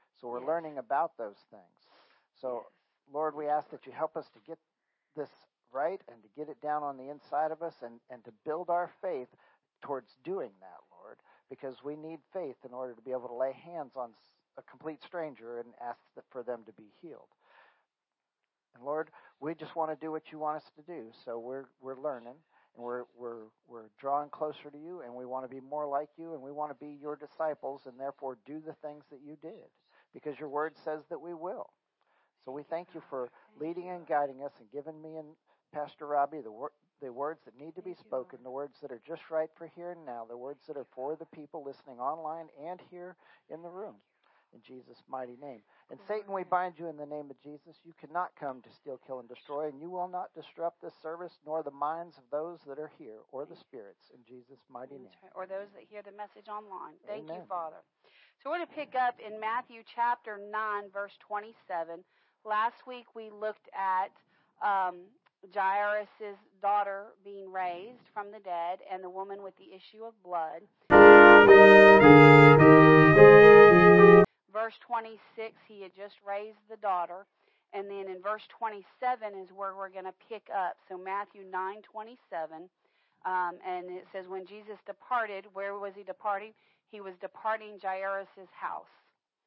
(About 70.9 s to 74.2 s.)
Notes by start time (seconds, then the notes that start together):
70.90 G#3 D4 F4 A#4
71.44 G3 D#4 A#4 D#5
72.00 D3 G#4 F5
72.56 D#3 G4 D#5
73.15 G#3 G#4 C5
73.41 A#4
73.69 F3 G#4
73.98 G4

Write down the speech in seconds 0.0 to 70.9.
So we're yes. learning about those things. So, Lord, we ask that you help us to get this right and to get it down on the inside of us and, and to build our faith towards doing that, Lord, because we need faith in order to be able to lay hands on a complete stranger and ask for them to be healed. And Lord, we just want to do what you want us to do. So we're we're learning and we're we're we're drawing closer to you and we want to be more like you and we want to be your disciples and therefore do the things that you did because your word says that we will. So we thank you for leading and guiding us and giving me and Pastor Robbie the wor- the words that need to be spoken, the words that are just right for here and now, the words that are for the people listening online and here in the room. In Jesus' mighty name. And Satan, we bind you in the name of Jesus. You cannot come to steal, kill, and destroy, and you will not disrupt this service nor the minds of those that are here or the spirits in Jesus' mighty name. Or those that hear the message online. Thank Amen. you, Father. So we're going to pick up in Matthew chapter 9, verse 27. Last week we looked at um, Jairus' daughter being raised from the dead and the woman with the issue of blood.